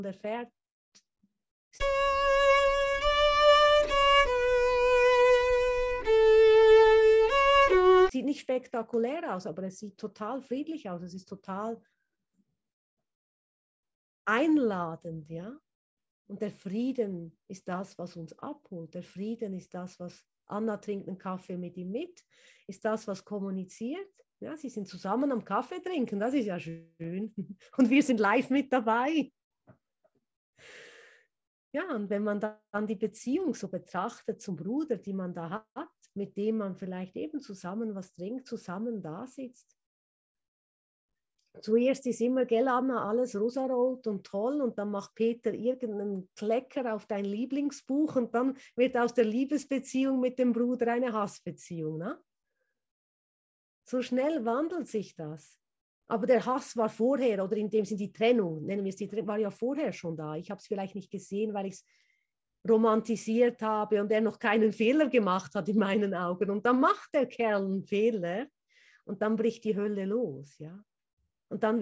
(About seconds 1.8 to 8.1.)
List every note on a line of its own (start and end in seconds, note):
1.80 3.01 C#5
3.01 3.83 D5
3.89 4.26 C#5
4.26 6.02 B4
6.05 7.29 A4
7.29 7.70 C#5
7.70 8.10 F#4